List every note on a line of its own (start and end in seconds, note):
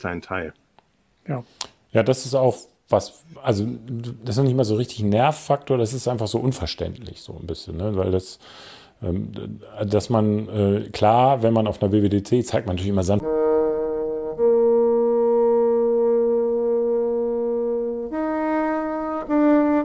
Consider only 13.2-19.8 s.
13.20 14.35 D#3
14.36 18.10 A#3
18.10 19.25 D#4
19.28 19.85 D4